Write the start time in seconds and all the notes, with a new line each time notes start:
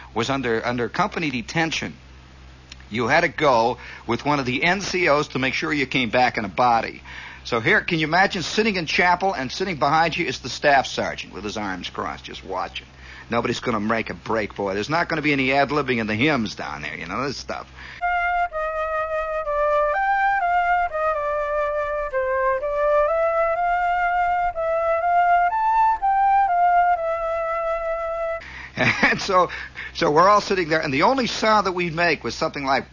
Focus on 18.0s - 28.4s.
18.00 F5
18.51 D#5
19.45 D5
19.93 G5
20.40 F5
20.90 D#5
21.13 D5
22.12 C5
22.60 D5
23.07 E5
23.55 F5
24.54 E5
25.00 F5
25.49 A5
26.01 G5
26.47 F5
26.95 E5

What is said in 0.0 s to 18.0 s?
was under under company detention, you had to go with one of the NCOs to make sure you came back in a body. So here, can you imagine sitting in chapel and sitting behind you is the staff sergeant with his arms crossed, just watching. Nobody's going to make a break, for boy. There's not going to be any ad libbing in the hymns down there, you know, this stuff.